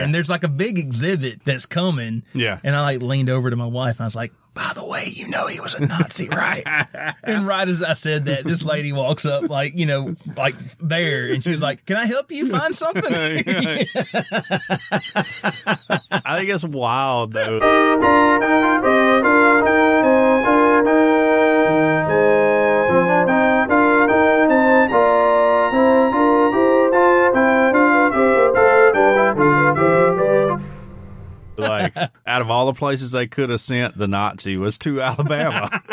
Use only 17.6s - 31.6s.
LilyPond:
<<
  \new Staff \with { instrumentName = "trumpet" } { \time 4/4 \tempo 4 = 148 dis''4 ais''4 g''4 dis''4 | f''4 g''4 gis''2 | g''2. gis''4~ | gis''2 g''4 f''4 |
g''4 a''4 ais''2~ | ais''2. a''4 | g''4 f''4 e''4 f''4 | g''4 f''4 e''4 d''4 | }
  \new Staff \with { instrumentName = "horn" } { \time 4/4 ais'2. c''4 | ais'2 c''4 ais'4~ | ais'2. c''4~ | c''2. ais'4~ |
ais'4 c''4 d''2 | c''4 ais'4 c''2~ | c''4. b'8 c''2 | b'4 a'8 b'8 c''4 b'4 | }
  \new Staff \with { instrumentName = "trombone" } { \time 4/4 g'4 f'4 dis'8 f'8 g'4 | f'4 dis'2 f'4 | dis'1~ | dis'4 c'8 d'8 dis'4 f'4 |
dis'2 f'2 | e'4 f'4 g'4 f'4 | e'4 f'4 g'4 a'4 | d'8 e'8 f'4 g'4.~ g'16 f'16 | }
  \new Staff \with { instrumentName = "tuba" } { \time 4/4 dis'4 d'4 dis'4 c'4 | d'4 dis'4 c'4 d'4 | dis'2 dis4 gis4~ | gis4 f4 c'4 d'4 |
dis'4 c'4 ais2 | c'4 d'4 e'4 f'4 | c'4 d'4 c'8 ais8 a4 | g4 d4 e8 f8 g4 | }
>>